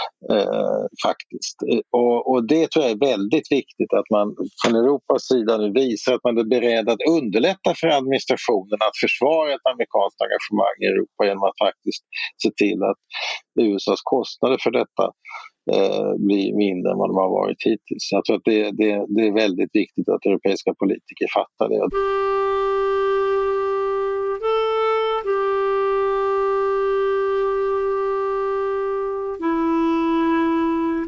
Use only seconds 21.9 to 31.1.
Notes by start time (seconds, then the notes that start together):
21.92 G4
24.40 A4
25.23 G4
29.39 E4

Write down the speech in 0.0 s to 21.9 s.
eh, faktiskt. Eh, och, och, det tror jag är väldigt viktigt att man från Europas sida nu visar att man är beredd att underlätta för administrationen att försvara ett amerikanskt engagemang i Europa genom att faktiskt se till att USAs kostnader för detta eh, blir mindre än vad de har varit hittills. Jag tror att det, det, det, är väldigt viktigt att europeiska politiker fattar det och